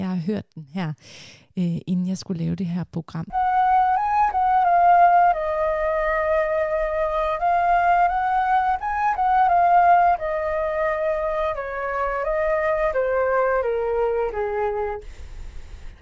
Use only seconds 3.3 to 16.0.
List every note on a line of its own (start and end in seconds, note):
3.30 3.96 F#5
3.96 4.31 G#5
4.31 4.64 F#5
4.64 5.33 F5
5.33 7.39 D#5
7.39 8.08 F5
8.08 8.77 F#5
8.80 9.15 G#5
9.15 9.48 F#5
9.48 10.17 F5
10.18 11.55 D#5
11.55 12.24 C#5
12.24 12.93 D#5
12.93 13.62 C5
13.62 14.31 A#4
14.32 15.01 G#4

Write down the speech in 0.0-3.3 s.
jeg har hørt den her, øh, inden jeg skulle lave det her program.